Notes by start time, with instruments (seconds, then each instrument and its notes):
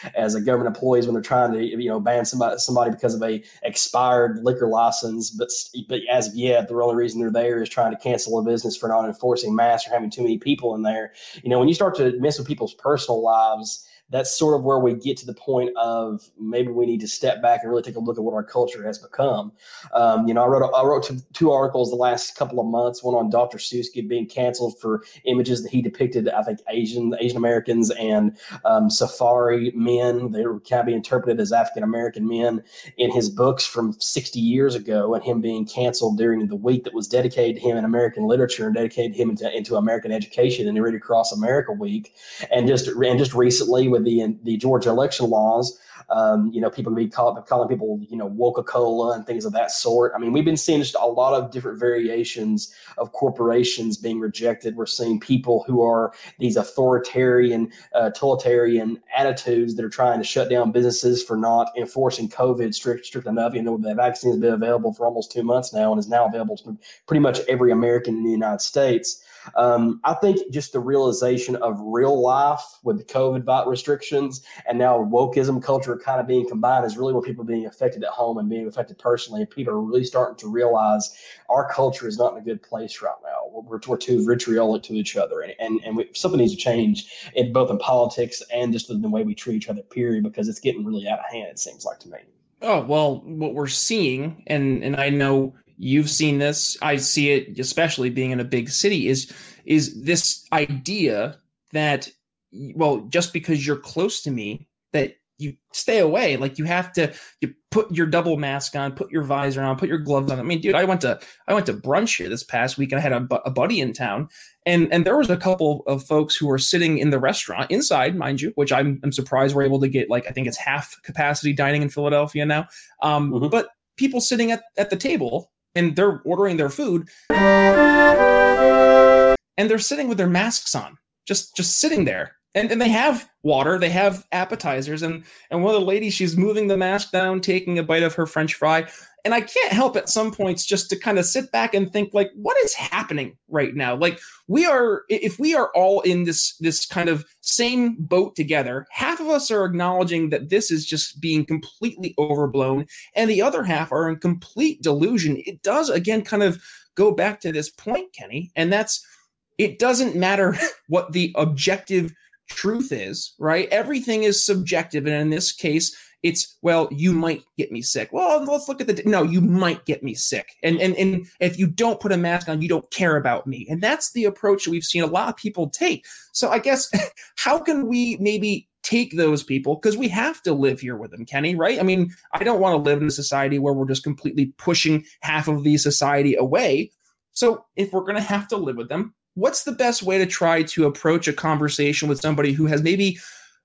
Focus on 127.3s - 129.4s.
127.30 bassoon G3, cello G4, horn D5, clarinet A#5
127.74 bassoon D4, cello F4, clarinet A5
128.15 bassoon B3, cello G4, clarinet G5
128.55 bassoon C4, horn C5, clarinet E5